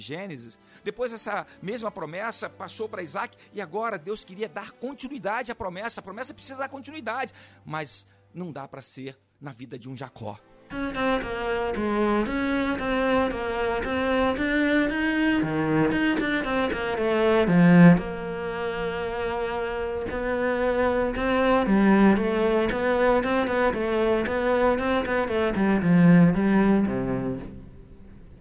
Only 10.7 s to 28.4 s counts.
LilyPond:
\new Staff \with { instrumentName = "cello" } { \time 4/4 \tempo 4 = 115 cis'8 c'8 ais4 gis4 cis'4 | c'4 ais4 c'4 d'4 | dis'4 dis4 dis'8 d'8 c'8 ais8 | a4 f4 ais2~ |
ais2 b2 | c'4 g4 a4 b4 | c'8 b8 a4 b4 c'8 b8 | a8 g8 f4 g4 c4 | }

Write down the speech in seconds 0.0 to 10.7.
Gênesis. Depois essa mesma promessa passou para Isaac e agora Deus queria dar continuidade à promessa. A promessa precisa dar continuidade, mas não dá para ser na vida de um Jacó.